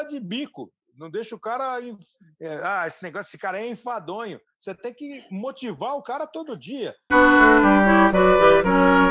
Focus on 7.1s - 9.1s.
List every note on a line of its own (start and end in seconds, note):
7.10 7.37 B3
7.10 7.85 D4
7.10 7.60 F#4
7.10 7.83 B4
7.37 7.62 A3
7.62 8.11 G3
7.62 8.13 G4
7.84 8.10 E4
7.84 8.09 C#5
8.11 8.37 F#3
8.11 8.38 F#4
8.11 8.63 B4
8.11 8.63 D5
8.38 8.63 E3
8.38 8.63 G4
8.63 9.11 F#3
8.63 9.11 C#4
8.63 9.11 A#4
8.63 9.11 C#5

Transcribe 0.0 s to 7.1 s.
de bico, não deixa o cara. É, ah, esse negócio, esse cara é enfadonho. Você tem que motivar o cara todo dia.